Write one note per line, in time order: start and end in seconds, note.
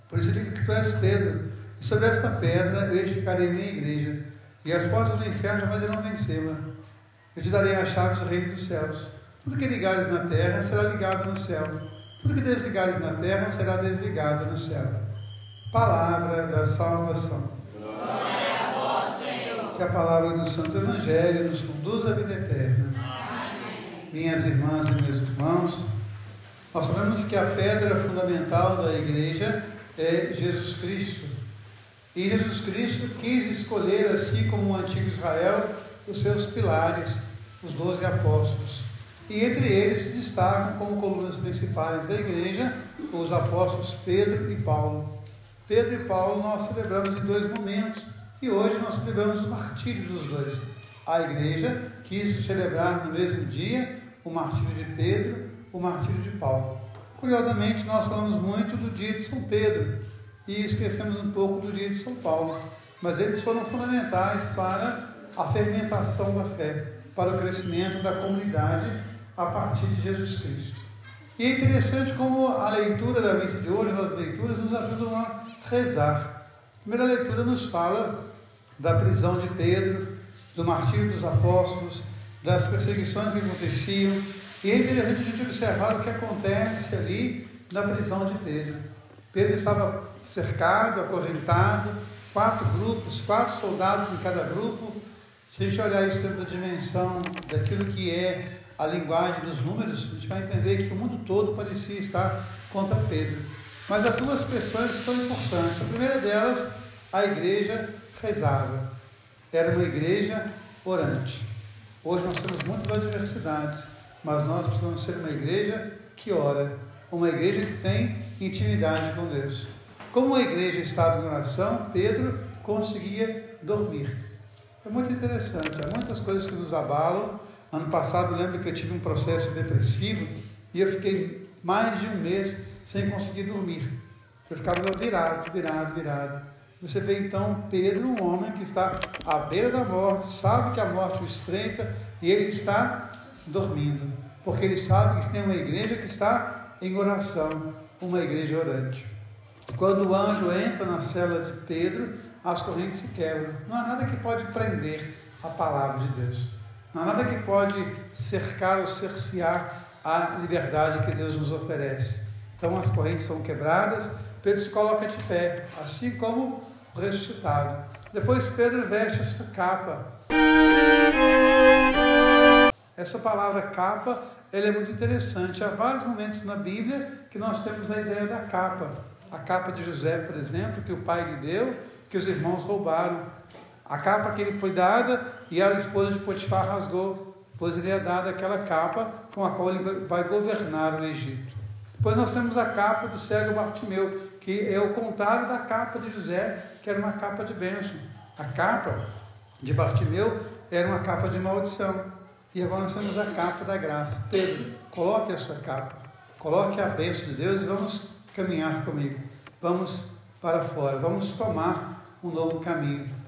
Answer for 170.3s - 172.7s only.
170.30 171.92 D#4
170.30 170.71 D#4
170.30 171.12 A#4
170.30 171.11 G5
170.73 171.12 D4
171.11 171.94 C4
171.11 171.93 C5
171.11 171.91 G#5
171.91 172.70 B3
171.91 172.70 D4
171.91 172.70 D5
171.91 172.70 G5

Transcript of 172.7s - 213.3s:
Essa palavra capa ela é muito interessante. Há vários momentos na Bíblia que nós temos a ideia da capa. A capa de José, por exemplo, que o pai lhe deu, que os irmãos roubaram. A capa que ele foi dada e a esposa de Potifar rasgou pois lhe é dada aquela capa com a qual ele vai governar o Egito. Depois nós temos a capa do cego Bartimeu, que é o contrário da capa de José, que era uma capa de bênção. A capa de Bartimeu era uma capa de maldição. E agora nós temos a capa da graça. Pedro, coloque a sua capa, coloque a bênção de Deus e vamos caminhar comigo. Vamos para fora, vamos tomar um novo caminho.